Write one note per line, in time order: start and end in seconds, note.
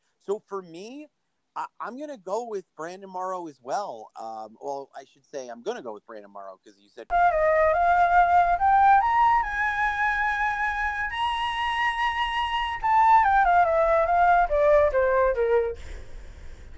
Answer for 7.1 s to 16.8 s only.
7.10 7.31 F5
7.31 7.73 D#5
7.73 8.58 F5
8.58 9.00 G5
9.00 9.42 A#5
9.42 11.10 G#5
11.10 12.79 A#5
12.82 13.24 A5
13.24 13.44 G5
13.44 13.65 F5
13.65 14.05 E5
14.05 14.48 F5
14.49 14.91 D5
14.92 15.34 C5
15.34 15.76 A#4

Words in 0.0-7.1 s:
So for me, I, am going to go with Brandon Morrow as well. Um, well, I should say I'm going to go with Brandon Morrow because you said